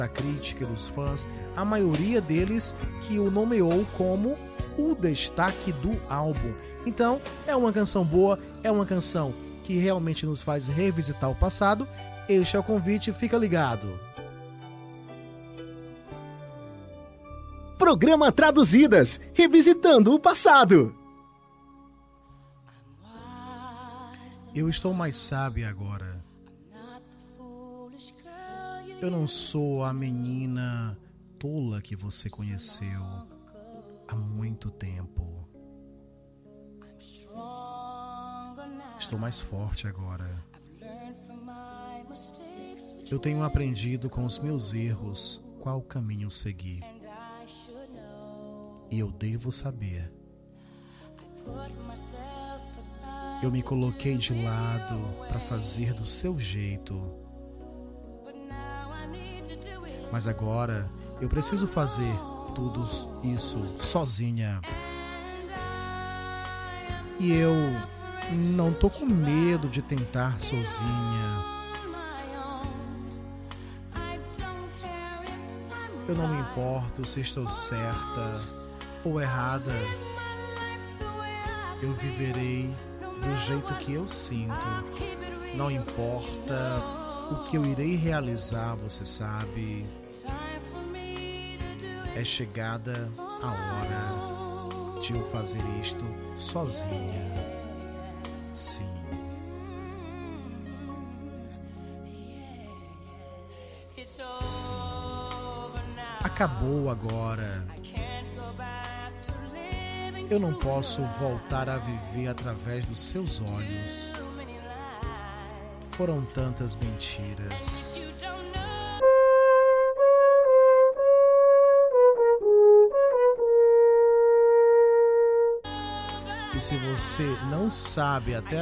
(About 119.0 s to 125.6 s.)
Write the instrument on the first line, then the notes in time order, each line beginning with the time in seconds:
horn
119.00 C5
119.96 C#5
120.44 C5
120.95 C#5
121.91 B4
122.15 A#4
122.41 G#4
122.90 C#5
123.11 B4
123.38 A#4